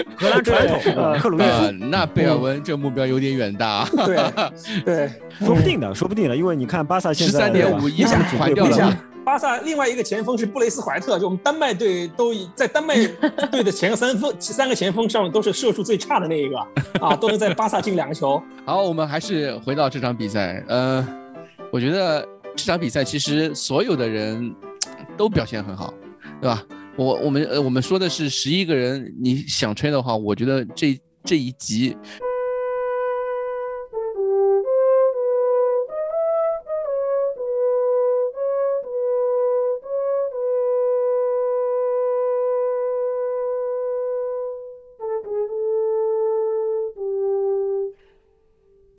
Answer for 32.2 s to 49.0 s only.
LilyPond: \new Staff \with { instrumentName = "horn" } { \time 4/4 \tempo 4 = 122 b'2.~ b'8 a'8 | g'4 c''4 b'4. dis''8 | e''4 dis''8 cis''4 b'4.~ | b'8 cis''4 b'2 cis''8~ |
cis''8 b'2.~ b'8~ | b'1~ | b'2 a'8 gis'8 a'4~ | a'2 g'2 | }